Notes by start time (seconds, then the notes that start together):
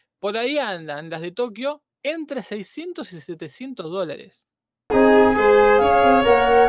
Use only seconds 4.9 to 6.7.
4.90 C4 D#4 G#4 G#5
5.34 G#3 G#4 C5
5.77 C#4 C#5 F5
6.03 C4
6.23 A#3 A#4 F#5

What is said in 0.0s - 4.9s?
por ahí andan las de Tokio entre 600 y 700 dólares.